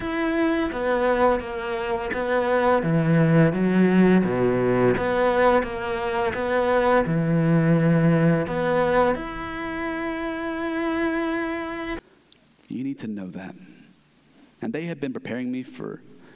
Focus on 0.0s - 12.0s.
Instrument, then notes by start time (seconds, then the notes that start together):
cello
0.00 E4
0.72 B3
1.40 A#3
2.13 B3
2.82 E3
3.52 F#3
4.24 B2
4.97 B3
5.62 A#3
6.34 B3
7.06 E3
8.46 B3
9.15 E4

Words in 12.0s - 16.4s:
you need to know that. And they had been preparing me for